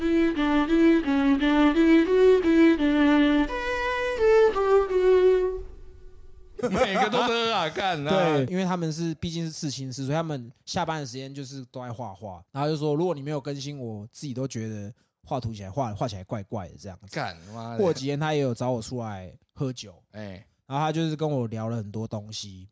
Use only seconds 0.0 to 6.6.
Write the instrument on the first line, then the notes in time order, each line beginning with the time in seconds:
viola
0.00 E4
0.35 D4
0.68 E4
1.04 C#4
1.40 D4
1.74 E4
2.05 F#4
2.43 E4
2.77 D4
3.48 B4
4.18 A4
4.54 G4
4.88 F#4